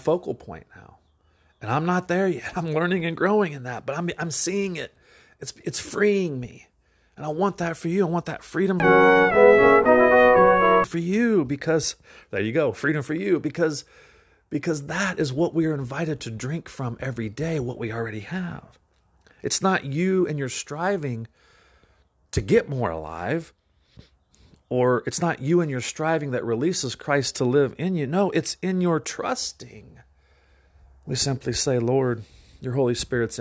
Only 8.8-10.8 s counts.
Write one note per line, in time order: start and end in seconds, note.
8.80 9.33 F#3
8.80 9.31 C#4
8.80 9.32 A#4
8.80 9.31 F#5
9.31 9.58 G#3
9.31 9.56 B3
9.31 9.85 G#4
9.31 9.81 E5
9.56 9.84 A#3
9.56 9.82 C#4
9.84 10.35 B3
9.84 9.98 D#4
9.84 10.09 F#4
9.84 10.35 D#5
9.98 10.10 E4
10.09 10.60 F#4
10.09 10.59 B4
10.35 10.84 F#3
10.35 10.84 C#5
10.59 10.84 E4
10.59 10.84 A#4